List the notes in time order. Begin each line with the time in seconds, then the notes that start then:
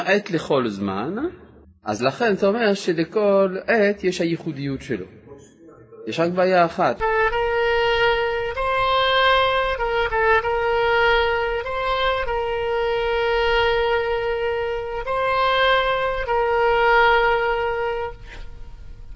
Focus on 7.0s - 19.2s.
7.00 A4
7.31 A#4
8.55 C5
9.78 A#4
10.11 A4
10.42 A#4
11.64 C5
12.26 A#4
15.05 C5
16.26 A#4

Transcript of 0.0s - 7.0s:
עת לכל זמן, אז לכן אתה אומר שלכל עת יש הייחודיות שלו. יש רק בעיה אחת,